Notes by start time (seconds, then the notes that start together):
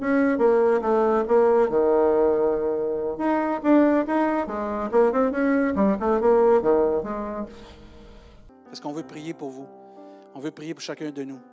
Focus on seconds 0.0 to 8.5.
0.00 C#4
0.38 A#3
0.81 A3
1.27 A#3
1.69 D#3
3.17 D#4
3.63 D4
4.06 D#4
4.47 G#3
4.91 A#3
5.12 C4
5.31 C#4
5.75 G3
5.99 A3
6.20 A#3
6.62 D#3
7.03 G#3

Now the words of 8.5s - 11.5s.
parce qu'on veut prier pour vous. On veut prier pour chacun de nous.